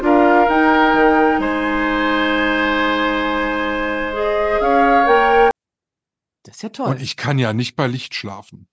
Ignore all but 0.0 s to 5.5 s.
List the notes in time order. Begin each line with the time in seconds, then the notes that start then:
0.00 D4 F4 A#4 F5
0.48 D#4 G5
0.93 D#3
1.38 G#3 C5 G#5
4.12 G#4 D#5
4.60 C#4 C#5 F5
5.05 A#3 A#4 G5